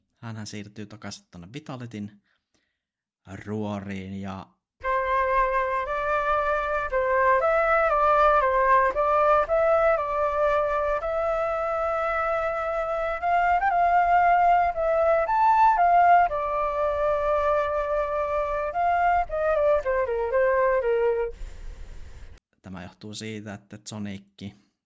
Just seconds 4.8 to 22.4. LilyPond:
\new Staff \with { instrumentName = "flute" } { \time 4/4 \tempo 4 = 116 c''2 d''2 | c''4 e''4 d''4 c''4 | d''4 e''4 d''2 | e''1~ |
e''16 f''8. g''16 f''2 e''8.~ | e''16 a''4 f''4 d''4.~ d''16~ | d''2. f''4 | dis''8 d''8 c''8 ais'8 c''4 ais'4 | }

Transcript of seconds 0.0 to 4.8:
hänhän siirtyy takaisin tuonne Vitalitin ruoriin ja